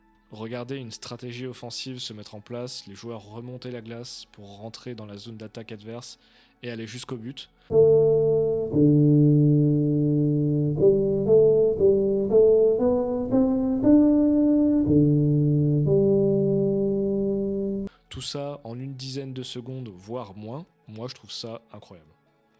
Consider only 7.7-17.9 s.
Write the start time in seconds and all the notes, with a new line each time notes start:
7.70 A3
8.73 D3
10.79 G3
11.25 A3
11.78 G3
12.29 A3
12.78 B3
13.31 C4
13.83 D4
14.86 D3
15.85 G3